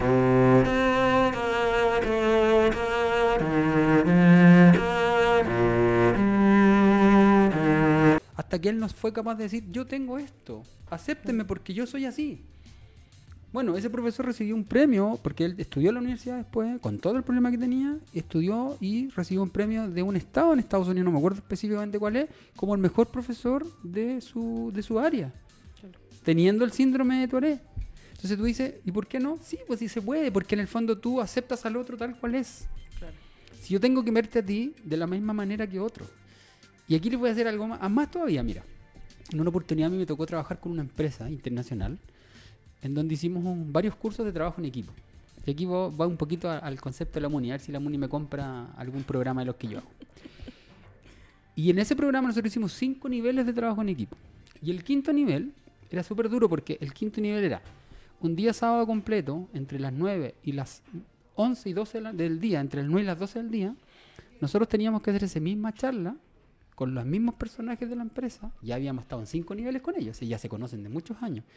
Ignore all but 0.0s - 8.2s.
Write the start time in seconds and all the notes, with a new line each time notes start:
0.00 C3
0.65 C4
1.33 A#3
2.04 A3
2.72 A#3
3.39 D#3
4.05 F3
4.76 A#3
5.46 A#2
6.15 G3
7.52 D#3